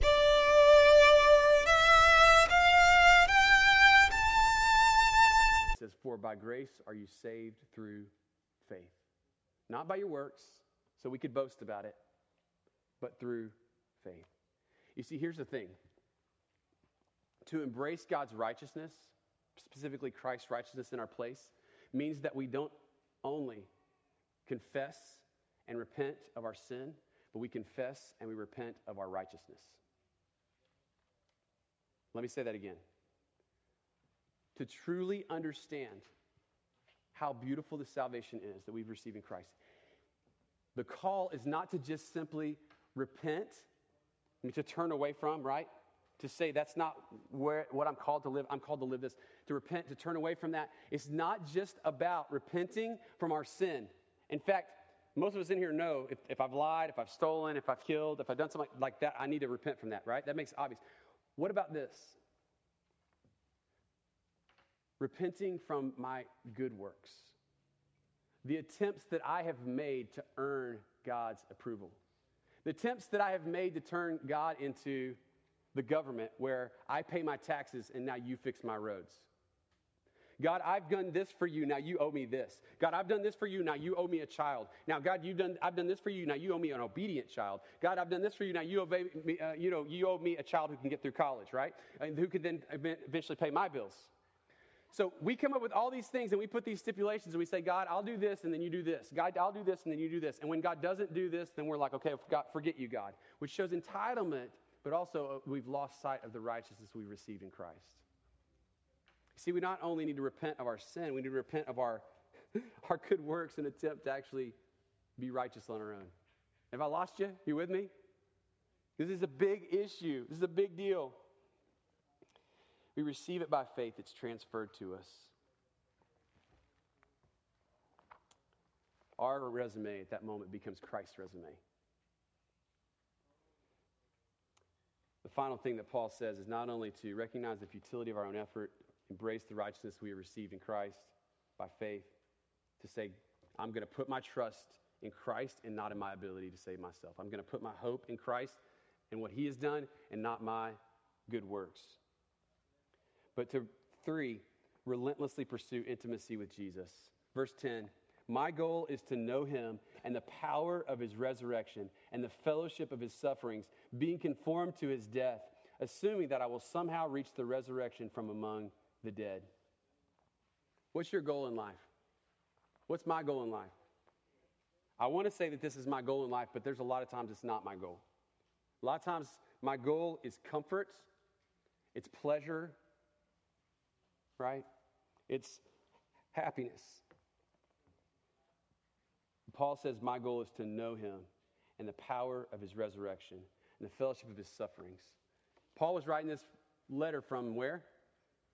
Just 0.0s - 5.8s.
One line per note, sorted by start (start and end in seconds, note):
0.02 1.66 D5
1.66 2.48 E5
2.49 3.27 F5
3.27 4.09 G5
4.11 5.75 A5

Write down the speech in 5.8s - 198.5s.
says, For by grace are you saved through faith. Not by your works, so we could boast about it, but through faith. You see, here's the thing to embrace God's righteousness, specifically Christ's righteousness in our place, means that we don't only confess and repent of our sin, but we confess and we repent of our righteousness. Let me say that again. To truly understand how beautiful the salvation is that we've received in Christ, the call is not to just simply repent, I mean, to turn away from, right? To say that's not where, what I'm called to live. I'm called to live this. To repent, to turn away from that. It's not just about repenting from our sin. In fact, most of us in here know if, if I've lied, if I've stolen, if I've killed, if I've done something like that, I need to repent from that, right? That makes obvious. What about this? Repenting from my good works, the attempts that I have made to earn God's approval, the attempts that I have made to turn God into the government where I pay my taxes and now you fix my roads. God, I've done this for you. Now you owe me this. God, I've done this for you. Now you owe me a child. Now, God, you've done, I've done this for you. Now you owe me an obedient child. God, I've done this for you. Now you owe me, uh, you know, you owe me a child who can get through college, right? And who can then eventually pay my bills. So we come up with all these things and we put these stipulations and we say, God, I'll do this and then you do this. God, I'll do this and then you do this. And when God doesn't do this, then we're like, okay, God, forget you, God, which shows entitlement, but also uh, we've lost sight of the righteousness we received in Christ. See, we not only need to repent of our sin, we need to repent of our, our good works and attempt to actually be righteous on our own. Have I lost you? You with me? This is a big issue. This is a big deal. We receive it by faith, it's transferred to us. Our resume at that moment becomes Christ's resume. The final thing that Paul says is not only to recognize the futility of our own effort, embrace the righteousness we have received in Christ by faith, to say, I'm going to put my trust in Christ and not in my ability to save myself. I'm going to put my hope in Christ and what he has done and not my good works. But to three, relentlessly pursue intimacy with Jesus. Verse 10 My goal is to know him and the power of his resurrection and the fellowship of his sufferings, being conformed to his death, assuming that I will somehow reach the resurrection from among the dead. What's your goal in life? What's my goal in life? I want to say that this is my goal in life, but there's a lot of times it's not my goal. A lot of times my goal is comfort, it's pleasure, right? It's happiness. Paul says, My goal is to know him and the power of his resurrection and the fellowship of his sufferings. Paul was writing this letter from where?